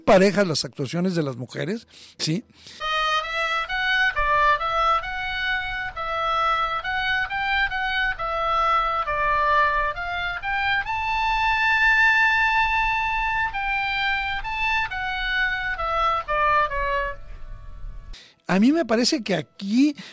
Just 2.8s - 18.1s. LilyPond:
\new Staff \with { instrumentName = "oboe" } { \time 4/4 \tempo 4 = 134 dis''4 e''4 fis''4 d''4 | e''4 fis''2 e''4~ | e''4 fis''4 g''4 fis''4 | e''2 d''2 |
f''4 g''4 a''2~ | a''1 | g''2 a''4 fis''4~ | fis''4 e''4 d''4 cis''4 | }